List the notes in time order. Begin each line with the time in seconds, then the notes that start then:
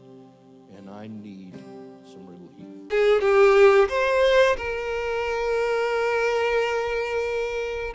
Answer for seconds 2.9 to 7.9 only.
2.90 G#4
3.21 G4
3.88 C5
4.56 A#4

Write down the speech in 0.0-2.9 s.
and I need some relief.